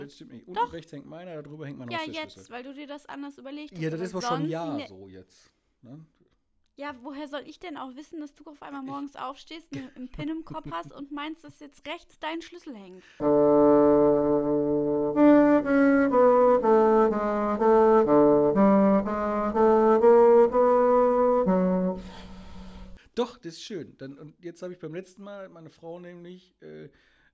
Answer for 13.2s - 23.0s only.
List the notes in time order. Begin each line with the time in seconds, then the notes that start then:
13.20 D3
15.14 D4
15.63 C#4
16.10 B3
16.61 A3
17.10 G#3
17.58 A3
18.04 D3
18.54 G3
19.04 G#3
19.53 A3
20.00 A#3
20.50 B3
21.45 F#3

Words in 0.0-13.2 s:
das stimmt nicht. Unten Doch. rechts hängt meiner, darüber hängt mein Ja, jetzt, weil du dir das anders überlegt hast. Ja, das ist aber schon ein Jahr so jetzt. Ne? Ja, woher soll ich denn auch wissen, dass du auf einmal morgens aufstehst, ne- einen Pin im Kopf hast und meinst, dass jetzt rechts dein Schlüssel hängt?